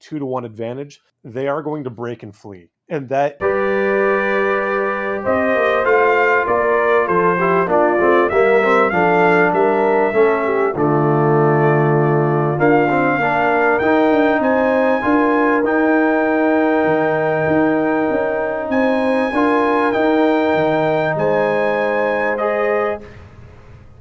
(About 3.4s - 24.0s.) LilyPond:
<<
  \new Staff \with { instrumentName = "trumpet" } { \time 4/4 \tempo 4 = 98 d''2. dis''4 | f''4 d''4 c''4 d''4 | e''4 f''4 e''2 | d''2. f''4~ |
f''4 g''4 gis''2 | g''1~ | g''4 gis''2 g''4~ | g''4 gis''2 dis''4 | }
  \new Staff \with { instrumentName = "horn" } { \time 4/4 b'2. c''4~ | c''4 ais'4 a'8 g'8 f'4 | ais'4 a'4 ais'4 a'8 g'8 | f'1 |
ais'2 c''4 ais'4~ | ais'1~ | ais'4 c''4 ais'2~ | ais'4 c''2. | }
  \new Staff \with { instrumentName = "trombone" } { \time 4/4 g'1 | f'2~ f'8 e'8 d'8 c'8 | ais8 c'8 d'2 cis'4 | a2. ais8 c'8 |
d'4 dis'2 f'4 | dis'1~ | dis'2 f'4 dis'4~ | dis'2. gis'4 | }
  \new Staff \with { instrumentName = "tuba" } { \time 4/4 g2. c'8 ais8 | a4 ais4 f4 ais8 a8 | g4 f4 g4 a4 | d2. d'4 |
ais4 dis'8 d'8 c'4 d'4 | dis'2 dis4 dis'4 | cis'4 c'4 d'4 dis'4 | dis4 gis2. | }
>>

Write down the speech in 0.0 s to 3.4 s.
two to one advantage, they are going to break and flee. And that